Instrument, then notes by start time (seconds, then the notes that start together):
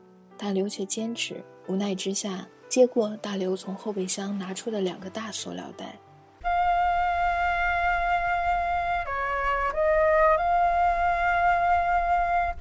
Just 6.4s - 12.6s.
flute
6.43 F5
9.05 C#5
9.73 D#5
10.37 F5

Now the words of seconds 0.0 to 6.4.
大刘却坚持。无奈之下，接过大刘从后备箱拿出的两个大塑料袋，